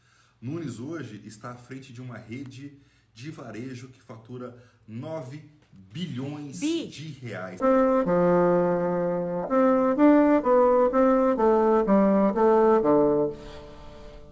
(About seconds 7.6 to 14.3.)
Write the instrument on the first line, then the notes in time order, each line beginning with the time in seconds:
bassoon
7.60 C4
8.04 F3
9.48 C4
9.96 D4
10.42 B3
10.92 C4
11.36 A3
11.86 G3
12.34 A3
12.81 D3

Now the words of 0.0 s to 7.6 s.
Nunes hoje está à frente de uma rede de varejo que fatura 9 bilhões Bi, de reais.